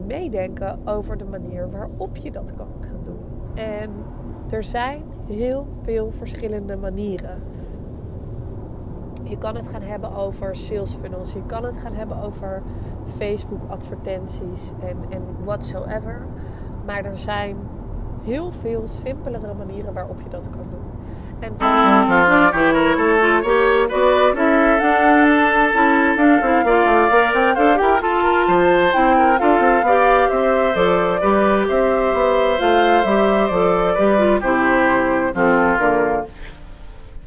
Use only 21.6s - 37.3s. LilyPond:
<<
  \new Staff \with { instrumentName = "flute" } { \time 4/4 \tempo 4 = 131 a'4. d''8 cis''2~ | cis''4 d''4 e''4 fis''4 | a''2 f''2~ | f''8 g''8 f''8 g''8 a''2 |
g''4 f''2 e''4 | d''2 e''2 | f''4 e''4 d''2 | c''2 a'4 ais'4 | }
  \new Staff \with { instrumentName = "oboe" } { \time 4/4 e'4 f'4 g'8 ais'8 a'4 | cis''4 b'4 a'2~ | a'2. d''4~ | d''4 c''8 ais'8 a'8 ais'8 c''4~ |
c''8 ais'8 a'4 d''4 c''4~ | c''4 b'4 c''2~ | c''2. b'4 | g'2 f'2 | }
  \new Staff \with { instrumentName = "clarinet" } { \time 4/4 c'4. d'8 e'4. f'8 | g'4 fis'4 e'4 d'4~ | d'4 e'4 d'8 e'8 f'4 | ais'4 a'8 g'8 f'2 |
e'4 f'4 g'2 | a'4 g'2. | f'4 g'4 a'4 g'8 f'8 | e'2 c'4 ais4 | }
  \new Staff \with { instrumentName = "bassoon" } { \time 4/4 a8 g8 f4 e4 a4 | ais4 b4 cis'4 d'4~ | d'4 cis'4 d'8 c'8 ais8 a8 | ais8 c'8 d'8 e'8 f'4 f4 |
c'4 d'8 c'8 b4 c'4 | f4 g4 c'4 b4 | a4 g4 f4 g4 | c2 f4 d4 | }
>>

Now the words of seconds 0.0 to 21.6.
meedenken over de manier waarop je dat kan gaan doen. En er zijn heel veel verschillende manieren. Je kan het gaan hebben over sales funnels. Je kan het gaan hebben over Facebook advertenties en, en whatsoever. Maar er zijn heel veel simpelere manieren waarop je dat kan doen. En